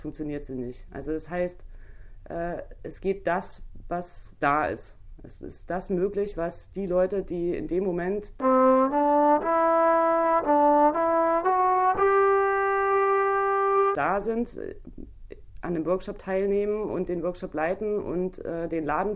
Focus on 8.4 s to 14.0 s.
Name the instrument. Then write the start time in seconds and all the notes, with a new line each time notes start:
trombone
8.40 C4
8.89 D4
9.41 E4
10.43 D4
10.93 E4
11.44 F#4
11.97 G4